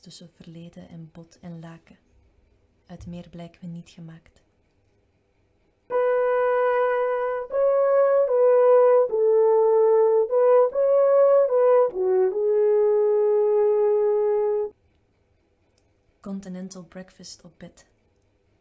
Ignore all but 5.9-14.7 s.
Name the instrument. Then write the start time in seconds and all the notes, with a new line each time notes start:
horn
5.90 B4
7.50 C#5
8.27 B4
9.09 A4
10.29 B4
10.72 C#5
11.48 B4
11.93 F#4
12.31 G#4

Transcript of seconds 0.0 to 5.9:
tussen verleden en bot en laken. Uit meer blijken we niet gemaakt.